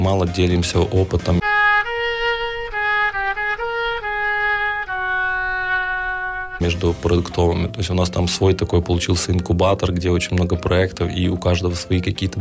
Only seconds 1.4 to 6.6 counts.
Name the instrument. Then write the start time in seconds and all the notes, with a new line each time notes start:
oboe
1.41 G#4
1.84 A#4
2.72 G#4
3.12 G4
3.35 G#4
3.58 A#4
4.01 G#4
4.86 F#4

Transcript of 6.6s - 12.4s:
между продуктовыми. То есть у нас там свой такой получился инкубатор, где очень много проектов, и у каждого свои какие-то